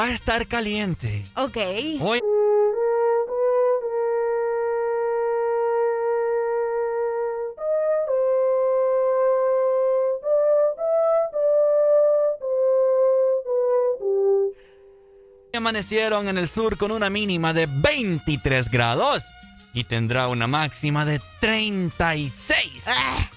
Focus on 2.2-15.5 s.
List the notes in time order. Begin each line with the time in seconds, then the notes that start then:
2.20 G#4
2.73 A#4
3.28 B4
3.81 A#4
7.57 D#5
8.07 C5
10.22 D5
10.77 E5
11.32 D5
12.41 C5
13.45 B4
14.00 G4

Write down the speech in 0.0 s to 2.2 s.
a estar caliente. Ok. Hoy